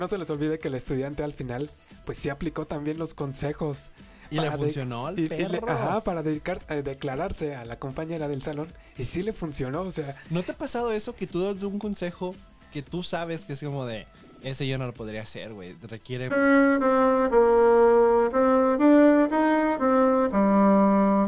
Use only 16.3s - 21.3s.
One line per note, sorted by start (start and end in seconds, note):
16.30 16.80 C#4
16.80 17.30 C4
17.30 18.30 A#3
18.32 18.78 C4
18.78 19.28 D4
19.30 19.79 D#4
19.79 20.29 C4
20.32 21.28 G3